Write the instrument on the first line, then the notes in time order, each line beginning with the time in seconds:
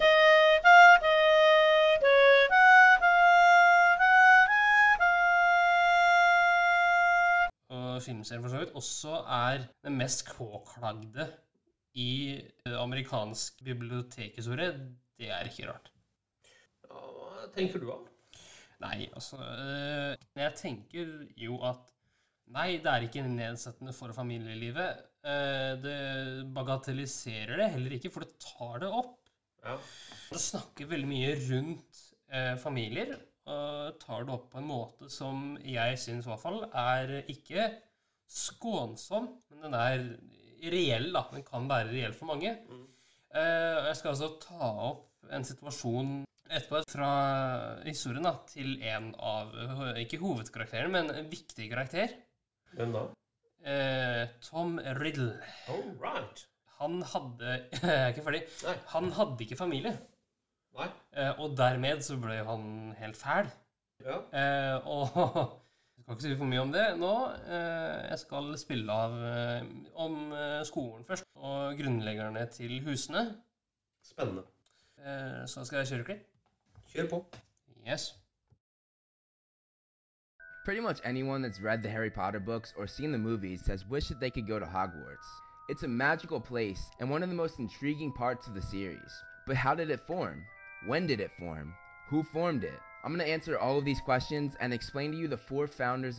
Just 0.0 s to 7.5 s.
clarinet
0.00 D#5
0.62 F5
1.00 D#5
2.01 C#5
2.49 F#5
3.00 F5
3.97 F#5
4.47 G#5
4.99 F5